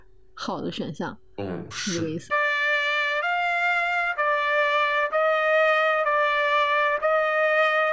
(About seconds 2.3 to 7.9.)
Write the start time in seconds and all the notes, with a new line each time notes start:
2.30 D5
3.22 F5
4.17 D5
5.11 D#5
6.04 D5
7.01 D#5